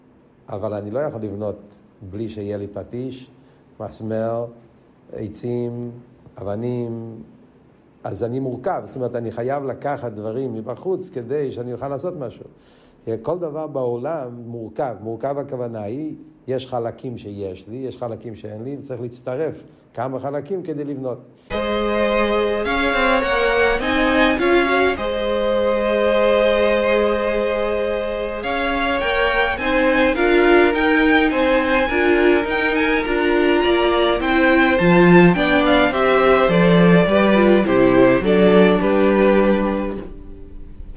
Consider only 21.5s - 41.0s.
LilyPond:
<<
  \new Staff \with { instrumentName = "violin" } { \time 4/4 \tempo 4 = 104 dis''2 f''4 fis''4 | gis''4 f''4 dis''2~ | dis''1 | f''4 g''4 gis''4 f''4 |
g''4 gis''2 g''8 gis''8 | ais''2 g''4 a''4 | g''8 f''8 e''4 d''2 | c''4 d''4 b'2 | }
  \new Staff \with { instrumentName = "violin" } { \time 4/4 c''2 cis''2 | dis''4 cis''4 c''2~ | c''1 | cis''2 c''4 ais'4~ |
ais'4 c''4 ais'2~ | ais'4 d''4 c''2 | d''4 c''2 b'4 | g'4 a'4 g'2 | }
  \new Staff \with { instrumentName = "viola" } { \time 4/4 gis'2. ais'4 | dis'4 f'8 fis'8 gis'2~ | gis'1~ | gis'4 ais'4 dis'4 f'4 |
dis'2 f'4 dis'4 | f'2 e'4 f'4 | d'4 g'4 a'4 g'8 f'8 | e'4 d'2. | }
  \new Staff \with { instrumentName = "cello" } { \time 4/4 gis2 cis'8 c'8 ais4 | c'4 cis'4 gis2~ | gis1 | cis'4 ais4 c'4 d'4 |
dis'4 c'4 d'4 dis'4 | d'4 ais4 c'4 f4 | b4 c'4 f4 g4 | c4 fis4 g2 | }
>>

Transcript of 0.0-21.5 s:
אבל אני לא יכול לבנות בלי שיהיה לי פטיש, מסמר, עצים, אבנים, אז אני מורכב, זאת אומרת, אני חייב לקחת דברים מבחוץ כדי שאני אוכל לעשות משהו. כל דבר בעולם מורכב, מורכב הכוונה היא, יש חלקים שיש לי, יש חלקים שאין לי, וצריך להצטרף כמה חלקים כדי לבנות.